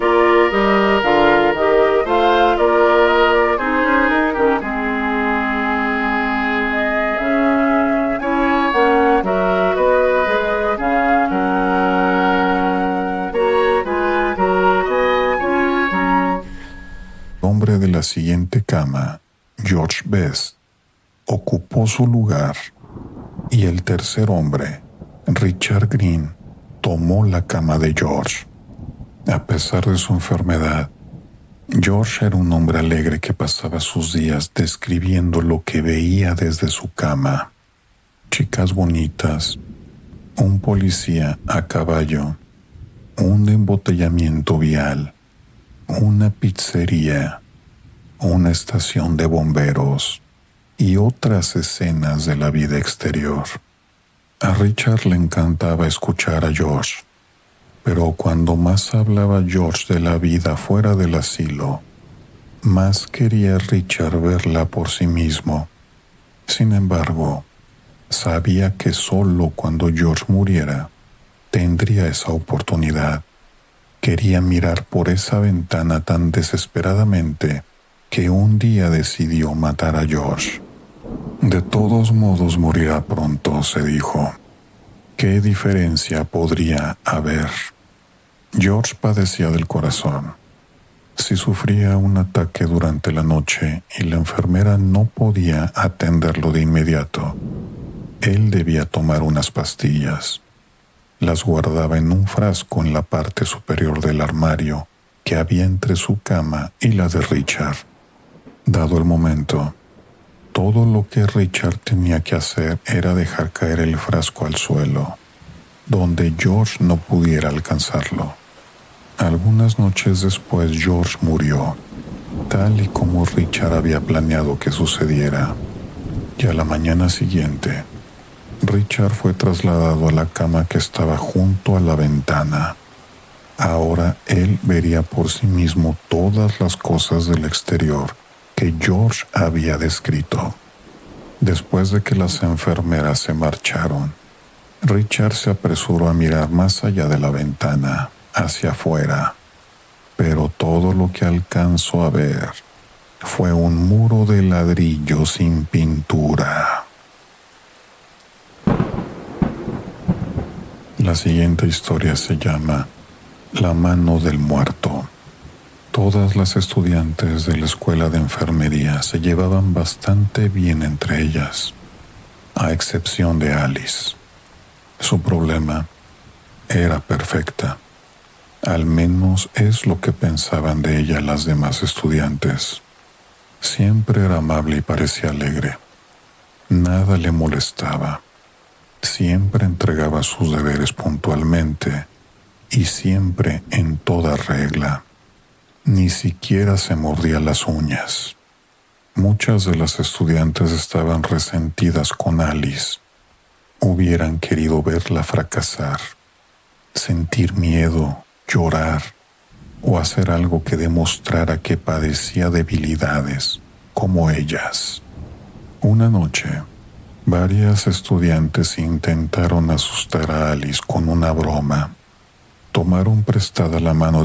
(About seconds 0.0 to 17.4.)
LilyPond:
<<
  \new Staff \with { instrumentName = "flute" } { \time 4/4 \tempo 4 = 117 d''4 dis''4 f''4 dis''4 | f''4 d''4 dis''8 d''8 c''4 | ais'4 gis'2.~ | gis'4 dis''4 e''2 |
gis''4 fis''4 e''4 dis''4~ | dis''4 f''4 fis''2~ | fis''2 ais''4 gis''4 | ais''4 gis''2 ais''4 | }
  \new Staff \with { instrumentName = "oboe" } { \time 4/4 ais'1 | c''4 ais'2 gis'4~ | gis'8 g'8 gis'2.~ | gis'1 |
cis''2 ais'4 b'4~ | b'4 gis'4 ais'2~ | ais'2 cis''4 b'4 | ais'4 dis''4 cis''2 | }
  \new Staff \with { instrumentName = "clarinet" } { \time 4/4 f'4 g'4 f'4 g'4 | f'2. dis'4~ | dis'8 cis'8 c'2.~ | c'2 cis'2 |
e'4 cis'4 fis'2 | gis'4 cis'2.~ | cis'2 fis'4 f'4 | fis'2 f'4 cis'4 | }
  \new Staff \with { instrumentName = "bassoon" } { \time 4/4 ais4 g4 d4 dis4 | a4 ais2 c'8 cis'8 | dis'8 dis8 gis2.~ | gis2 cis2 |
cis'4 ais4 fis4 b4 | gis4 cis4 fis2~ | fis2 ais4 gis4 | fis4 b4 cis'4 fis4 | }
>>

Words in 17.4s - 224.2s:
hombre de la siguiente cama, George Best, ocupó su lugar y el tercer hombre, Richard Green, tomó la cama de George. A pesar de su enfermedad, George era un hombre alegre que pasaba sus días describiendo lo que veía desde su cama. Chicas bonitas, un policía a caballo, un embotellamiento vial, una pizzería, una estación de bomberos y otras escenas de la vida exterior. A Richard le encantaba escuchar a George, pero cuando más hablaba George de la vida fuera del asilo, más quería Richard verla por sí mismo. Sin embargo, sabía que solo cuando George muriera tendría esa oportunidad. Quería mirar por esa ventana tan desesperadamente que un día decidió matar a George. De todos modos morirá pronto, se dijo. ¿Qué diferencia podría haber? George padecía del corazón. Si sufría un ataque durante la noche y la enfermera no podía atenderlo de inmediato, él debía tomar unas pastillas. Las guardaba en un frasco en la parte superior del armario que había entre su cama y la de Richard. Dado el momento, todo lo que Richard tenía que hacer era dejar caer el frasco al suelo, donde George no pudiera alcanzarlo. Algunas noches después George murió, tal y como Richard había planeado que sucediera. Y a la mañana siguiente, Richard fue trasladado a la cama que estaba junto a la ventana. Ahora él vería por sí mismo todas las cosas del exterior que George había descrito. Después de que las enfermeras se marcharon, Richard se apresuró a mirar más allá de la ventana, hacia afuera, pero todo lo que alcanzó a ver fue un muro de ladrillo sin pintura. La siguiente historia se llama La mano del muerto. Todas las estudiantes de la escuela de enfermería se llevaban bastante bien entre ellas, a excepción de Alice. Su problema era perfecta. Al menos es lo que pensaban de ella las demás estudiantes. Siempre era amable y parecía alegre. Nada le molestaba. Siempre entregaba sus deberes puntualmente y siempre en toda regla. Ni siquiera se mordía las uñas. Muchas de las estudiantes estaban resentidas con Alice. Hubieran querido verla fracasar, sentir miedo, llorar o hacer algo que demostrara que padecía debilidades como ellas. Una noche, varias estudiantes intentaron asustar a Alice con una broma tomaron prestada la mano